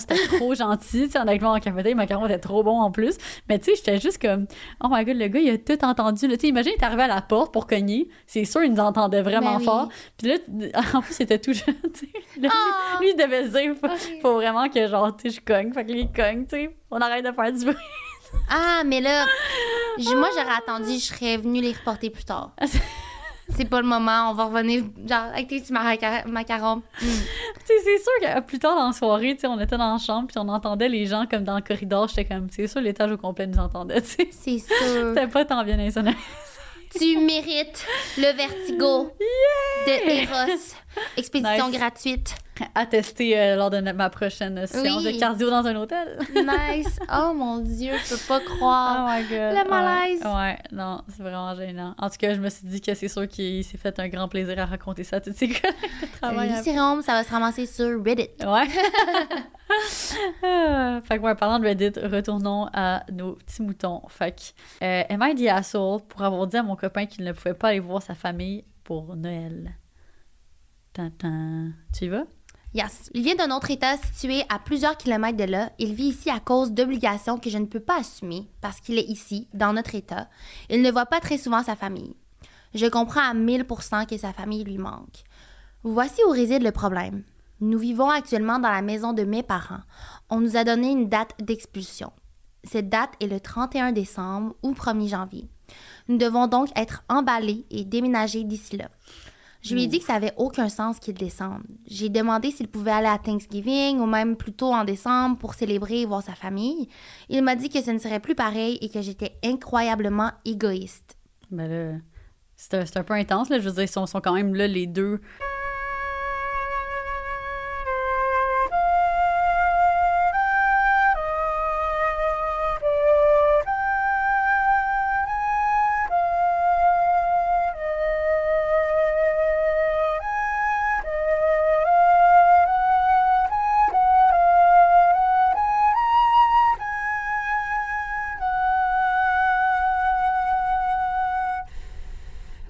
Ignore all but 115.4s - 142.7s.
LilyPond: \new Staff \with { instrumentName = "flute" } { \time 4/4 \tempo 4 = 73 cis''2. c''4 | f''2 g''4 dis''4~ | dis''4 d''4 g''2 | gis''4 f''2 dis''4~ |
dis''2 gis''4 dis''4 | f''4 fis''4 gis''8 fis''8 f''4 | fis''8 gis''8 ais''4 gis''2 | fis''1 | }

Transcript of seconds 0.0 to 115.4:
C'était trop gentil, tu sais, honnêtement, en café, les macarons étaient trop bons en plus. Mais, tu sais, j'étais juste comme, oh my god, le gars, il a tout entendu. là. Tu sais, imagine, il est arrivé à la porte pour cogner. C'est sûr, il nous entendait vraiment Ben oui. fort. Puis là, en plus, il était tout jeune, tu sais. Là, Ah! Lui, il devait se dire, faut, faut vraiment que, genre, tu sais, je cogne. Fait que lui, il cogne, tu sais. On arrête de faire du bruit. Ah, mais là, moi, j'aurais attendu, je serais venue les reporter plus tard. C'est pas le moment, on va revenir, genre, avec tes petits macarons. C'est sûr que plus tard dans la soirée, tu sais, on était dans la chambre puis on entendait les gens comme dans le corridor. J'étais comme, c'est sûr, l'étage au complet nous entendait, tu sais. C'est sûr. C'était pas tant bien insonorisé. tu mérites le vertigo de Eros. Expédition Nice. gratuite. À tester euh, lors de ma prochaine séance Oui. de cardio dans un hôtel. Nice. Oh mon Dieu, je peux pas Oh croire. my god. Le malaise. Ouais, ouais, non, c'est vraiment gênant. En tout cas, je me suis dit que c'est sûr qu'il s'est fait un grand plaisir à raconter ça à toutes ses collègues de travail. Le sérum, ça va se ramasser sur Reddit. Ouais. Ah, fait que, ouais, parlant de Reddit, retournons à nos petits moutons. Fait que, euh, am I the asshole pour avoir dit à mon copain qu'il ne pouvait pas aller voir sa famille pour Noël? Tintin. Tu y vas? Yes. Il vient d'un autre État situé à plusieurs kilomètres de là. Il vit ici à cause d'obligations que je ne peux pas assumer parce qu'il est ici, dans notre État. Il ne voit pas très souvent sa famille. Je comprends à 1000% que sa famille lui manque. Voici où réside le problème. Nous vivons actuellement dans la maison de mes parents. On nous a donné une date d'expulsion. Cette date est le 31 décembre ou 1er janvier. Nous devons donc être emballés et déménager d'ici là. Je lui ai dit que ça avait aucun sens qu'il descende. J'ai demandé s'il pouvait aller à Thanksgiving ou même plus tôt en décembre pour célébrer et voir sa famille. Il m'a dit que ce ne serait plus pareil et que j'étais incroyablement égoïste. Ben là, c'est un, peu intense, là. Je veux dire, ils sont quand même là, les deux,